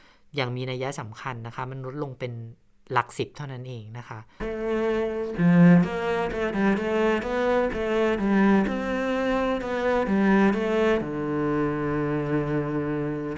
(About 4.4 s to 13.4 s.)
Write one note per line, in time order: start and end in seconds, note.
4.40 5.34 A3
5.38 5.83 F3
5.83 6.30 A#3
6.32 6.53 A3
6.53 6.77 G3
6.77 7.22 A3
7.22 7.69 B3
7.73 8.18 A3
8.18 8.65 G3
8.67 9.61 C4
9.61 10.06 B3
10.06 10.53 G3
10.53 11.00 A3
11.00 13.36 D3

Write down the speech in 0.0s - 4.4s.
อย่างมีนัยสำคัญนะคะ มันลดลงเป็นหลักสิบเท่านั้นเองนะคะ